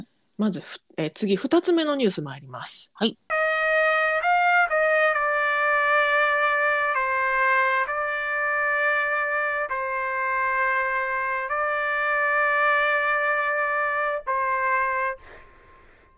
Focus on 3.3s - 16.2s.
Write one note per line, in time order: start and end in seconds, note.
3.30 4.21 D#5
4.22 4.67 F5
4.69 5.13 D#5
5.13 6.94 D5
6.94 7.85 C5
7.87 9.68 D5
9.69 11.49 C5
11.49 14.22 D5
14.26 15.17 C5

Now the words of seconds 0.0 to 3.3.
まずふ、えー次、二つ目のニュース参ります。はい。